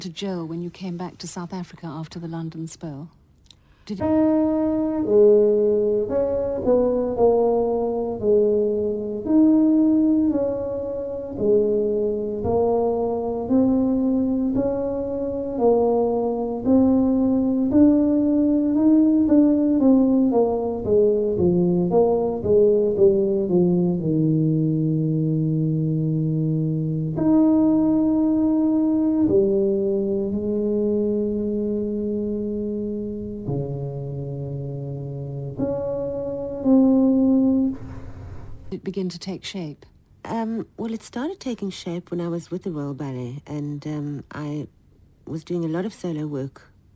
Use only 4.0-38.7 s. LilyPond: \new Staff \with { instrumentName = "tuba" } { \time 4/4 \tempo 4 = 57 dis'4 gis4 cis'8 b8 ais4 | gis4 dis'4 cis'4 gis4 | ais4 c'4 cis'4 ais4 | c'4 d'4 dis'8 d'8 c'8 ais8 |
gis8 f8 ais8 gis8 g8 f8 dis4~ | dis2 dis'2 | g4 gis2. | cis2 cis'4 c'4 | }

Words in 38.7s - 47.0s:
it begin to take shape? Um, well, it started taking shape when I was with the Royal Ballet, and um, I was doing a lot of solo work